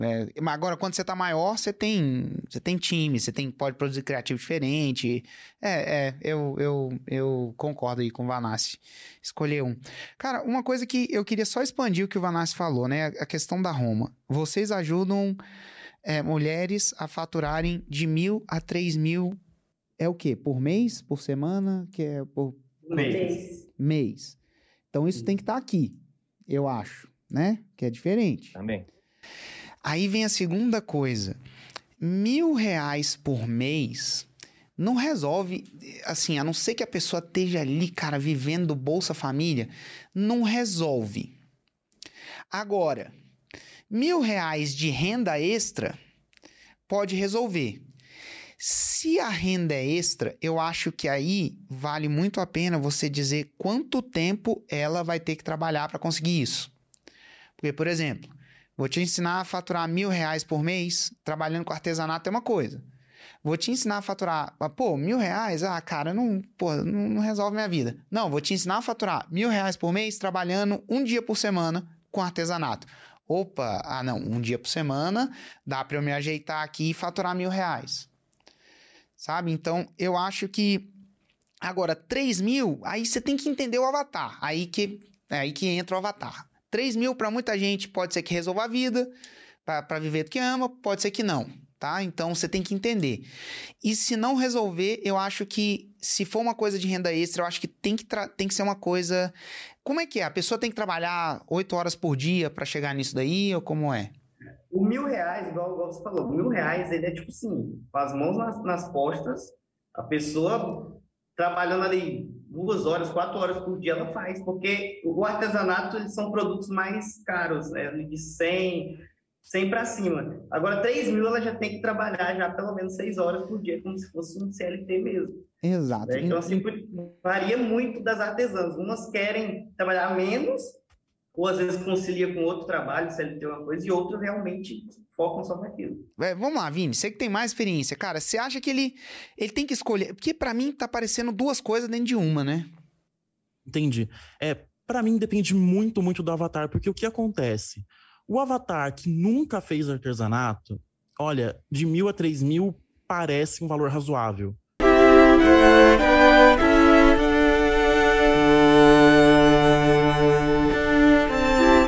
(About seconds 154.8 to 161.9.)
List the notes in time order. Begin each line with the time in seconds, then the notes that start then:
154.80 C4 E4 G4 E5
155.39 A3 C5 F#5
155.97 B3 D4 B4 G5
156.57 C#4 E4 A4 E5
157.16 D4 F#5
158.34 D3
160.72 D4
161.29 C4 A5
161.57 E4 G4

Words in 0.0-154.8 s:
É, agora, quando você tá maior, você tem. Você tem time, você tem, pode produzir criativo diferente. É, é, eu, eu, eu concordo aí com o Vanassi. Escolher um. Cara, uma coisa que eu queria só expandir o que o Vanassi falou, né? A questão da Roma. Vocês ajudam é, mulheres a faturarem de mil a três mil. É o quê? Por mês? Por semana? Que é por Mês. mês. Então isso tem que estar aqui, eu acho, né? Que é diferente. Também. Aí vem a segunda coisa. Mil reais por mês não resolve, assim, a não ser que a pessoa esteja ali, cara, vivendo Bolsa Família, não resolve. Agora, mil reais de renda extra pode resolver. Se a renda é extra, eu acho que aí vale muito a pena você dizer quanto tempo ela vai ter que trabalhar para conseguir isso. Porque, por exemplo, vou te ensinar a faturar mil reais por mês trabalhando com artesanato é uma coisa. Vou te ensinar a faturar, ah, pô, mil reais? Ah, cara, não, pô, não, não resolve minha vida. Não, vou te ensinar a faturar mil reais por mês trabalhando um dia por semana com artesanato. Opa, ah não, um dia por semana dá para eu me ajeitar aqui e faturar mil reais. Sabe? Então, eu acho que. Agora, 3 mil, aí você tem que entender o avatar. Aí que, é aí que entra o avatar. 3 mil para muita gente pode ser que resolva a vida, para viver do que ama, pode ser que não, tá? Então você tem que entender. E se não resolver, eu acho que se for uma coisa de renda extra, eu acho que tem que, tem que ser uma coisa. Como é que é? A pessoa tem que trabalhar 8 horas por dia para chegar nisso daí, ou como é? O mil reais, igual, igual você falou, o mil reais, ele é tipo assim, com as mãos nas, nas costas, a pessoa trabalhando ali duas horas, quatro horas por dia, ela faz, porque o artesanato, eles são produtos mais caros, né, de 100, 100 para cima. Agora, 3 mil, ela já tem que trabalhar já pelo menos seis horas por dia, como se fosse um CLT mesmo. Exato. né? Então, assim, varia muito das artesãs. Umas querem trabalhar menos ou às vezes concilia com outro trabalho, se ele tem uma coisa, e outros realmente focam só naquilo. É, vamos lá, Vini, você que tem mais experiência, cara, você acha que ele, ele tem que escolher? Porque para mim tá parecendo duas coisas dentro de uma, né? Entendi. É, para mim depende muito, muito do avatar, porque o que acontece? O avatar que nunca fez artesanato, olha, de mil a três mil parece um valor razoável.